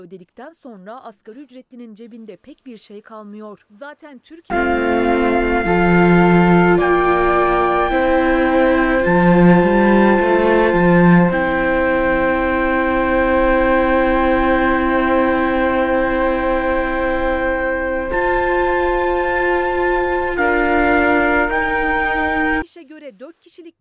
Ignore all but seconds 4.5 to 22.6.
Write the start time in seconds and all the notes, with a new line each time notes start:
4.50 A3 C4 F4 F5
5.64 F3 F4 A4
6.77 A#3 D5 G5
7.90 C4 E4 C5
9.01 F3 F4 A5
9.62 G3
10.20 A3
10.73 F3
11.30 C4 E4 G5
18.11 F4 A5
20.37 D4 A#4 F5
21.48 D#4 G5